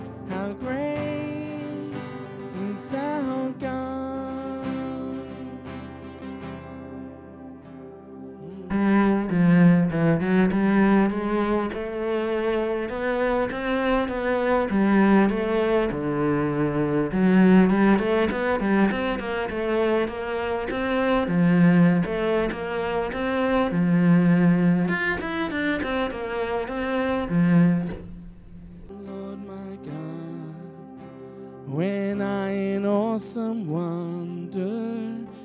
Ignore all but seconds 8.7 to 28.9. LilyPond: \new Staff \with { instrumentName = "cello" } { \time 4/4 \tempo 4 = 100 g4 f4 e8 fis8 g4 | gis4 a2 b4 | c'4 b4 g4 a4 | d2 fis4 g8 a8 |
b8 g8 c'8 ais8 a4 ais4 | c'4 f4~ f16 a8. ais4 | c'4 f2 f'8 e'8 | d'8 c'8 ais4 c'4 f4 | }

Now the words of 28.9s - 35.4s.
Lord my God, when I in awesome wonder